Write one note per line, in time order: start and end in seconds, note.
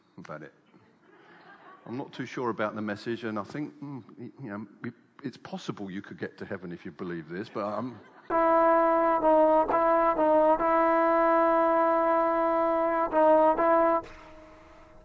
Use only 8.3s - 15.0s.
8.30 9.21 E4
9.21 9.67 D#4
9.71 10.16 E4
10.16 10.59 D#4
10.59 13.10 E4
13.11 13.57 D#4
13.57 14.02 E4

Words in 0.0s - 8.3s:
about it. I'm not too sure about the message, and I think, mm, you know, it's possible you could get to heaven if you believe this, but I'm